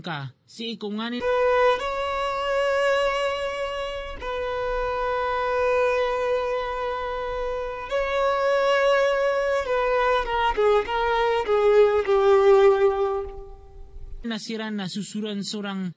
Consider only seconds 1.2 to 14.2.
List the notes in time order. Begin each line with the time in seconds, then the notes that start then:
1.20 B4
1.79 C#5
4.20 B4
7.89 C#5
9.65 B4
10.25 A#4
10.55 G#4
10.86 A#4
11.45 G#4
12.06 G4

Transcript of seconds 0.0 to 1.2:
ka si ikungani